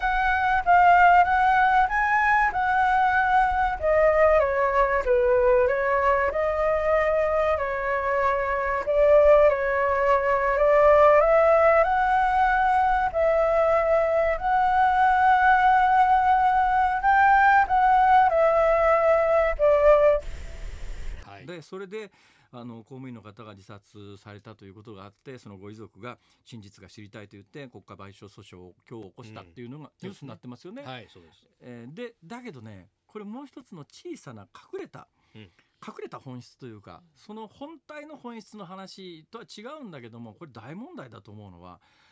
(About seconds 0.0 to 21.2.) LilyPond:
\new Staff \with { instrumentName = "flute" } { \time 4/4 \tempo 4 = 95 fis''4 f''4 fis''4 gis''4 | fis''2 dis''4 cis''4 | b'4 cis''4 dis''2 | cis''2 d''4 cis''4~ |
cis''8. d''4 e''4 fis''4~ fis''16~ | fis''8. e''2 fis''4~ fis''16~ | fis''2. g''4 | fis''4 e''2 d''4 | }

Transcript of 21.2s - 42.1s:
はい、でそれであの公務員の方が自殺されたということがあってそのご遺族が真実が知りたいと言って国家賠償訴訟を今日起こしたっていうのがニュースになってますよね。はいそうですえー、でだけどねこれもう一つの小さな隠れた、うん隠れた本質というかその本体の本質の話とは違うんだけどもこれ大問題だと思うのは